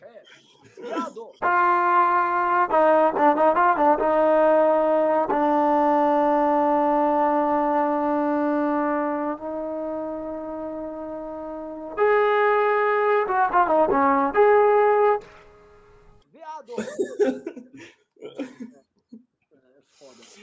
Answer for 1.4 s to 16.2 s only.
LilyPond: \new Staff \with { instrumentName = "trombone" } { \time 4/4 \tempo 4 = 139 f'2. dis'4 | d'8 dis'8 f'8 d'8 dis'2~ | dis'4 d'2.~ | d'1~ |
d'2~ d'8 dis'4.~ | dis'1~ | dis'8 gis'2. fis'8 | f'8 dis'8 cis'4 gis'2 | }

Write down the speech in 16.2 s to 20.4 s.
viado. É foda.